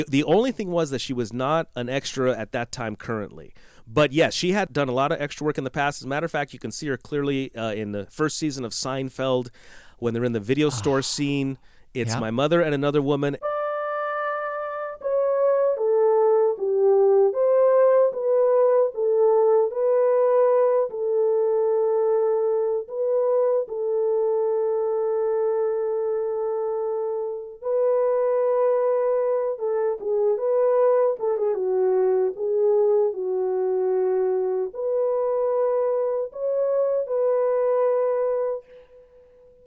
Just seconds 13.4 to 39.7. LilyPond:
\new Staff \with { instrumentName = "horn" } { \time 4/4 \tempo 4 = 76 d''2 cis''4 a'4 | g'4 c''4 b'4 a'4 | b'4. a'2~ a'8 | b'4 a'2.~ |
a'2 b'2~ | b'8 a'8 gis'8 b'4 a'16 gis'16 fis'4 | gis'4 fis'2 b'4~ | b'4 cis''4 b'2 | }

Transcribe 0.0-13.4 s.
the only thing was that she was not an extra at that time currently. But yes, she had done a lot of extra work in the past. As a matter of fact, you can see her clearly uh, in the first season of Seinfeld when they're in the video store scene. It's my mother and another woman,